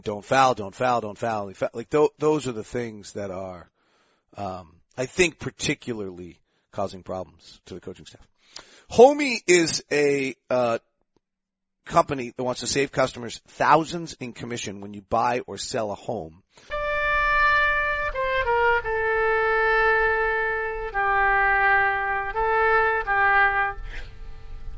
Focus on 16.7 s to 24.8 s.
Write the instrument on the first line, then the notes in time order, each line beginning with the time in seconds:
oboe
16.70 D5
18.13 C5
18.45 A#4
18.84 A4
20.92 G4
22.33 A4
23.05 G4